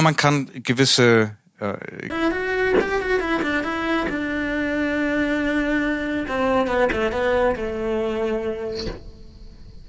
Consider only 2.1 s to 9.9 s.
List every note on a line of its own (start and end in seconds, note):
2.10 2.31 E4
2.31 2.74 F#4
2.80 3.01 G4
3.01 3.19 F#4
3.19 3.41 E4
3.42 3.63 D4
3.63 4.06 E4
4.09 6.26 D4
6.27 6.67 C4
6.67 6.89 B3
6.92 7.12 A3
7.12 7.55 B3
7.56 8.86 A3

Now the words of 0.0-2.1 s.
man kann gewisse äh,